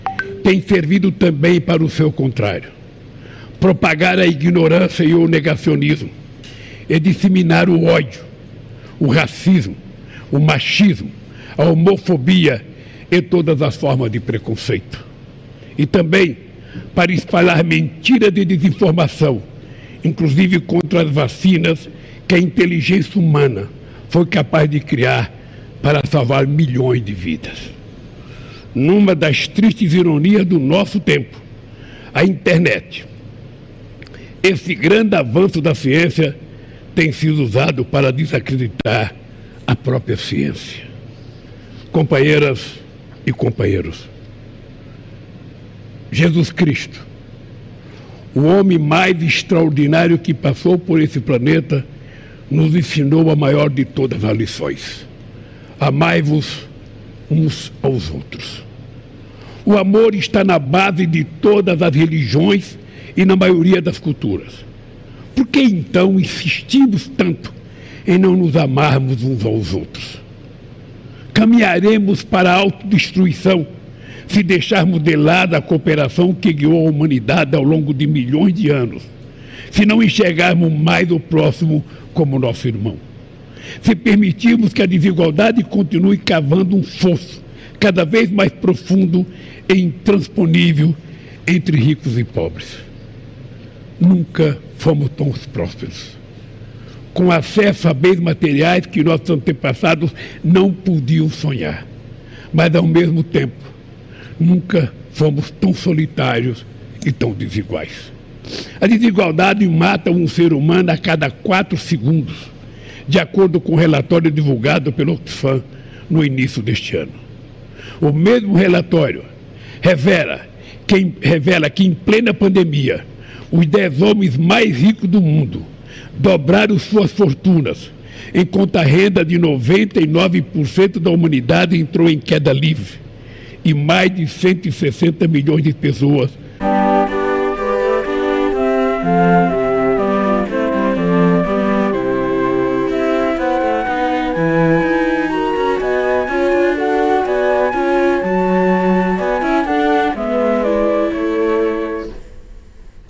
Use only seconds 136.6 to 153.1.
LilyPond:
<<
  \new Staff \with { instrumentName = "flute" } { \time 4/4 \tempo 4 = 124 g'4 d''2. | e''4 f''4 e''4 d''4 | c''4 d''2 c''4~ | c''4 e''4 fis''2 |
gis''2 ais''4 gis''4~ | gis''4 fis''4 gis''2 | a''2 gis''4 fis''4 | e''4 d''4 cis''2 | }
  \new Staff \with { instrumentName = "horn" } { \time 4/4 d'4 g'4 b'4 g'4~ | g'4 a'4 g'4. f'8 | e'4 a'4 g'2~ | g'2 c''4 b'4~ |
b'2 ais'4 dis''4 | cis''4 a'4 d''4 cis''4~ | cis''2 d''8 e''8 a'4 | b'2 a'2 | }
  \new Staff \with { instrumentName = "viola" } { \time 4/4 b4 d'4 g'4 d'4 | c'2. b4 | c'2 b4 e'4~ | e'2. dis'4 |
e'2 fis'2 | f'4 fis'2 f'4 | fis'2~ fis'8 e'8 d'4 | b4 e'2. | }
  \new Staff \with { instrumentName = "cello" } { \time 4/4 g4 b4 gis8 a8 b4 | c'4 f4 c4 g4 | a8 g8 f4 g4 c4~ | c4 c'4 b8 a8 b4 |
e4 dis'4. cis'8 b4 | cis'8 d'4. b4 cis'4 | fis2 b8 cis'8 d'4 | gis2 a2 | }
>>